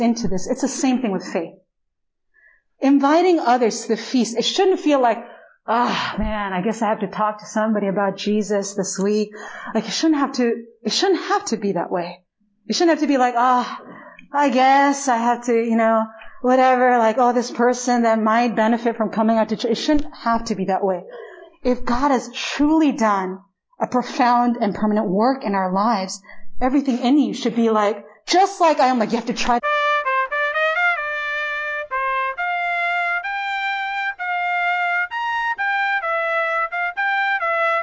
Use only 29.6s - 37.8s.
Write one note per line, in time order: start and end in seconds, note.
29.62 30.04 D5
30.04 30.27 C5
30.30 30.53 D5
30.53 30.75 D#5
30.75 30.96 F5
30.96 31.88 D5
31.90 32.36 C5
32.37 33.23 F5
33.23 34.14 G5
34.18 35.10 F5
35.10 35.56 A#5
35.57 36.01 G5
36.01 36.70 E5
36.71 36.94 F5
36.96 37.39 G5
37.39 37.82 E5